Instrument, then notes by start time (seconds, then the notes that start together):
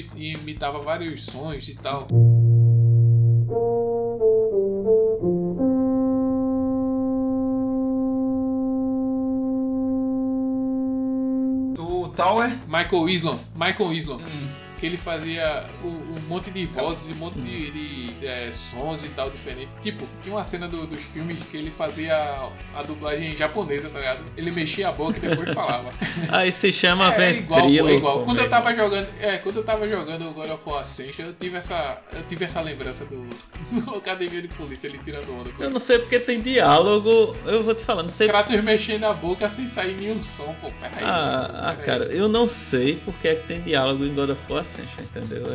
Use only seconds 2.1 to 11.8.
tuba
2.10 A#2
3.50 A#3
4.18 A3
4.51 G3
4.84 A3
5.21 F3
5.57 C4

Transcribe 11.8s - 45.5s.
O Tower. Michael Islam. Michael Islam. hum, Que ele fazia o- um monte de vozes, um monte de, de, é, sons e tal diferente. Tipo, tinha uma cena do- dos filmes que ele fazia a, dublagem japonesa, tá ligado? Ele mexia a boca e depois falava. Aí se chama É, é igual, é igual. Quando eu tava jogando, é, quando eu tava jogando o God of War Ascension, eu tive essa, eu tive essa lembrança do, do Academia de Polícia, ele tirando onda. Eu não sei porque tem diálogo. Eu vou te falar, não sei. Kratos mexendo a boca sem sair nenhum som, pô. Peraí. Ah, ah, peraí. cara, eu não sei porque é que tem diálogo em God of War Ascension, entendeu?